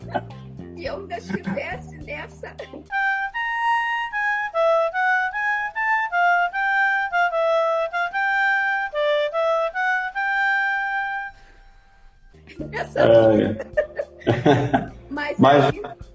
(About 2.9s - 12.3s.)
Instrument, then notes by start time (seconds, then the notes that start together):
clarinet
2.90 G5
3.33 A#5
4.11 G#5
4.53 E5
4.92 F#5
5.31 G#5
5.74 A5
6.10 F5
6.51 G5
7.11 F5
7.30 E5
7.91 F5
8.11 G5
8.92 D5
9.31 E5
9.73 F#5
10.13 G5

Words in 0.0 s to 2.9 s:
E eu ainda estivesse nessa,